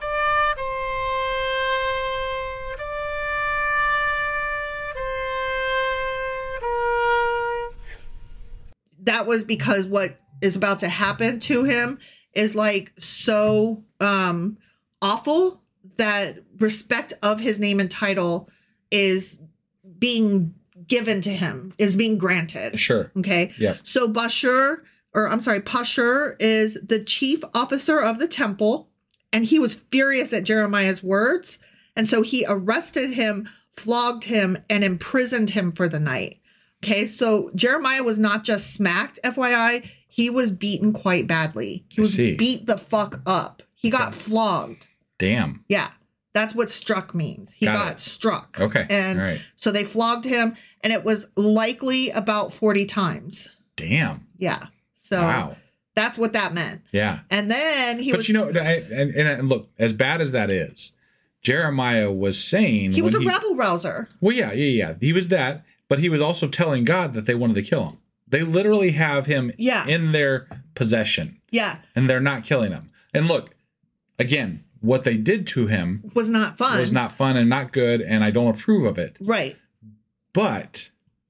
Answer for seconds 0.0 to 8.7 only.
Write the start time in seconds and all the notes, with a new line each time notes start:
0.00 D5
0.57 C5
2.78 D5
4.95 C5
6.61 A#4